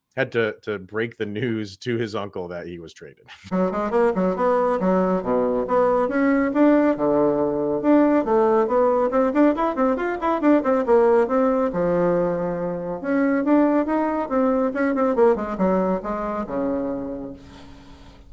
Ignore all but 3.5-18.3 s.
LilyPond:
\new Staff \with { instrumentName = "bassoon" } { \time 4/4 \tempo 4 = 139 fis8 gis8 ais8 fis8 b4 fis4 | b,4 b4 cis'4 d'4 | d2 d'4 a4 | b4 c'8 d'8 e'8 c'8 f'8 e'8 |
d'8 c'8 ais4 c'4 f4~ | f2 cis'4 d'4 | dis'4 c'4 cis'8 c'8 ais8 gis8 | fis4 gis4 cis2 | }